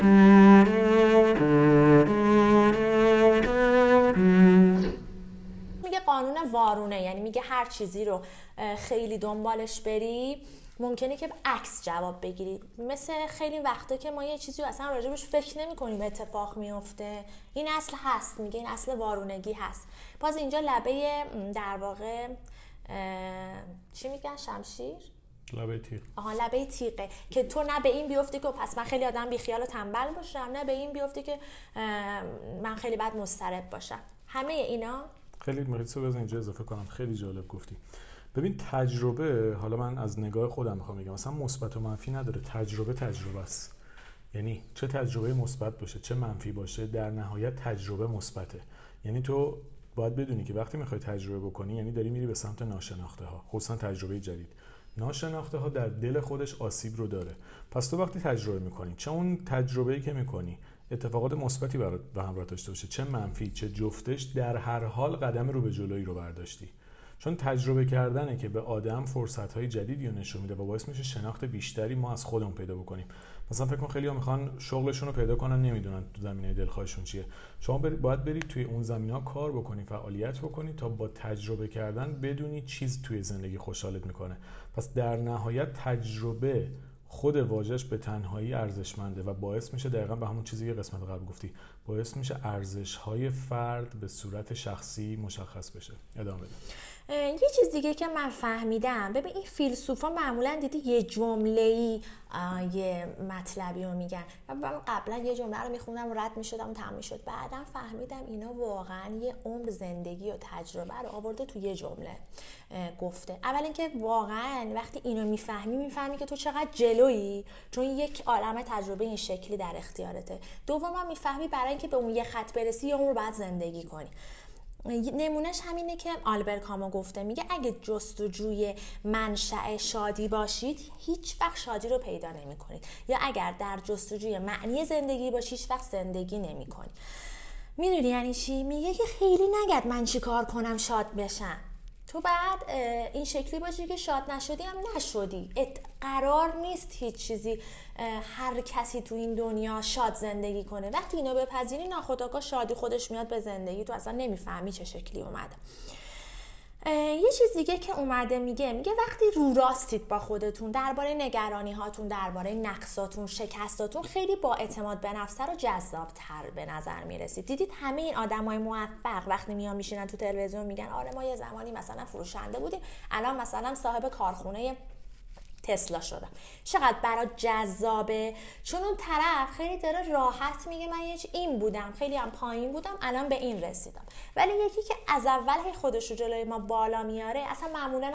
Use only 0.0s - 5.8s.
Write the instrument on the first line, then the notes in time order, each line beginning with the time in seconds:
cello
0.00 G3
0.66 A3
1.38 D3
2.06 G#3
2.73 A3
3.45 B3
4.14 F#3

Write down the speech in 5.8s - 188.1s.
میگه قانون وارونه یعنی میگه هر چیزی رو خیلی دنبالش بری. ممکنه که عکس جواب بگیرید مثل خیلی وقتا که ما یه چیزی اصلا راجبش فکر نمی کنیم اتفاق میفته این اصل هست میگه این اصل وارونگی هست. باز اینجا لبه در واقع چی میگن؟ شمشیر؟ لبه تیغ. آها لبه تیغه. که تو نه به این بیفتی که پس من خیلی آدم بیخیال و تنبل باشم نه به این بیفتی که من خیلی بد مسترب باشم. همه اینا خیلی مریض بزن اینجا اضافه کنم خیلی جالب گفتی. ببین تجربه حالا من از نگاه خودم می‌خوام بگم مثلا مثبت و منفی نداره تجربه تجربه است. یعنی چه تجربه مثبت باشه چه منفی باشه در نهایت تجربه مثبته. یعنی تو باید بدونی که وقتی می‌خوای تجربه بکنی یعنی داری میری به سمت ناشناخته ها خصوصا تجربه جدید. ناشناخته ها در دل خودش آسیب رو داره. پس تو وقتی تجربه می‌کنی چه اون تجربه که می‌کنی اتفاقات مثبتی برات به همراه داشته باشه. چه منفی چه جفتش در هر حال قدم رو به جلوی رو برداشتی. چون تجربه کردنه که به آدم فرصت های جدیدی نشون میده و باعث میشه شناخت بیشتری ما از خودمون پیدا بکنیم. مثلا فکر کن خیلی ها می‌خوان شغلشون رو پیدا کنن نمی‌دونن تو زمینه دلخواهشون چیه. شما باید برید توی اون زمینه ها کار بکنی فعالیت بکنی تا با تجربه کردن بدونی چیز توی زندگی خوشحالت می‌کنه. پس در نهایت تجربه خود واژش به تنهایی ارزشمنده و باعث میشه دقیقا به همون چیزی که قسمت قبل گفتی. باعث میشه ارزش های فرد به صورت شخصی مشخص بشه. ادامه بده. یه چیز دیگه که من فهمیدم. ببین این فیلسوفا معمولا دیدی یه جمله ای یه مطلبی رو میگن. و من قبلا یه جمله رو میخوندم و رد می‌شدم و تمام می‌شد. بعدا فهمیدم اینا واقعا یه عمر زندگی و تجربه رو آورده تو یه جمله گفته. اول اینکه واقعا وقتی اینو می‌فهمی می‌فهمی که تو چقدر جلویی چون یک عالم تجربه این شکلی در اختیارته. دوم می‌فهمی برای اینکه به اون یه خط برسی یه عمر بعد زندگی کنی. نمونهش همینه که آلبر کامو گفته میگه اگه جستجوی منشأ شادی باشید هیچ وقت شادی رو پیدا نمی کنید یا اگر در جستجوی معنی زندگی باشید هیچ وقت زندگی نمی کنید می‌دونی یعنی چی؟ میگه که خیلی نگد من چی کار کنم شاد بشم. تو بعد این شکلی باشی که شاد نشدی هم نشدی. قرار نیست هیچ چیزی هر کسی تو این دنیا شاد زندگی کنه. وقتی اینو بپذیری ناخداگاه شادی خودش میاد به زندگی. تو اصلا نمی‌فهمی چه شکلی اومده یه چیز دیگه که اومده میگه میگه وقتی رو راستید با خودتون درباره نگرانی هاتون درباره نقصاتون شکستاتون خیلی با اعتماد به نفسه رو جذاب تر به نظر می‌رسید. دیدید همه این آدمای موفق وقتی میان میشینن تو تلویزیون میگن آره ما یه زمانی مثلا فروشنده بودیم الان مثلا صاحب کارخونه تسلا شدم. چقدر برات جذابه. چون اون طرف خیلی داره راحت میگه من یه این بودم خیلی هم پایین بودم الان به این رسیدم. ولی یکی که از اول خودش رو جلوی ما بالا میاره اصلا معمولا